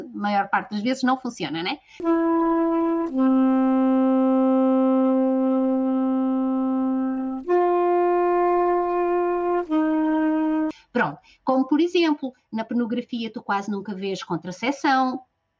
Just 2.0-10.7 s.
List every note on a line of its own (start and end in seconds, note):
2.00 3.09 E4
3.09 7.44 C4
7.44 9.63 F4
9.66 10.71 D#4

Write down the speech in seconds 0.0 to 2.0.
maior parte das vezes não funciona, né?